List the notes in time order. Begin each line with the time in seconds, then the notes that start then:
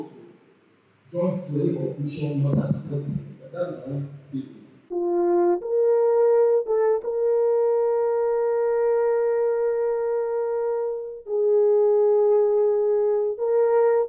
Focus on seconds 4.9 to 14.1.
4.90 F4
5.61 A#4
6.66 A4
7.03 A#4
11.26 G#4
13.38 A#4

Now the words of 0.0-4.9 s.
us to jump to any conclusion more than what it is. And that's the only thing.